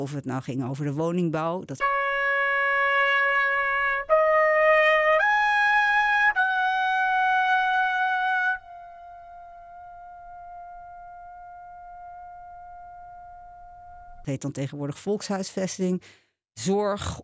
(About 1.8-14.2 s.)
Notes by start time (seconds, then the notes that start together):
1.80 C#5
4.09 D#5
5.19 G#5
6.34 F#5
8.59 F5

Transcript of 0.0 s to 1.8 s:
Of het nou ging over de woningbouw, dat